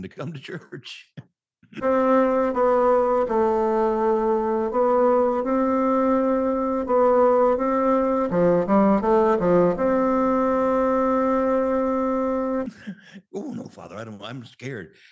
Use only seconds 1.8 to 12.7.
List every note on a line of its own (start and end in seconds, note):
1.81 2.53 C4
2.53 3.26 B3
3.28 4.71 A3
4.71 5.43 B3
5.43 6.86 C4
6.86 7.57 B3
7.57 8.29 C4
8.30 8.66 F3
8.66 9.01 G3
9.01 9.37 A3
9.39 9.75 F3
9.76 12.65 C4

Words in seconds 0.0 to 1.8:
to come to church?